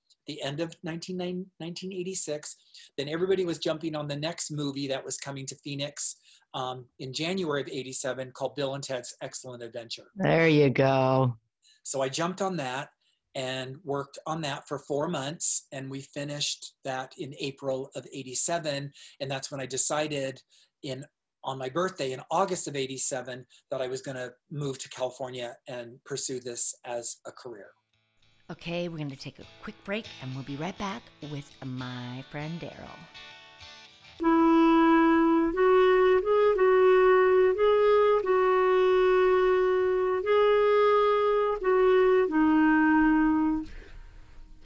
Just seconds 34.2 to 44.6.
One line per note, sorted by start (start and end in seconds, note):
34.20 35.53 E4
35.53 36.21 F#4
36.21 36.55 G#4
36.55 37.54 F#4
37.54 38.21 G#4
38.23 40.22 F#4
40.22 41.57 G#4
41.61 42.27 F#4
42.27 43.62 D#4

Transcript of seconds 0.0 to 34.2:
The end of 1986. Then everybody was jumping on the next movie that was coming to Phoenix um, in January of 87 called Bill and Ted's Excellent Adventure. There you go. So I jumped on that and worked on that for four months. And we finished that in April of 87. And that's when I decided in on my birthday in August of 87 that I was going to move to California and pursue this as a career. Okay, we're going to take a quick break and we'll be right back with my friend Daryl.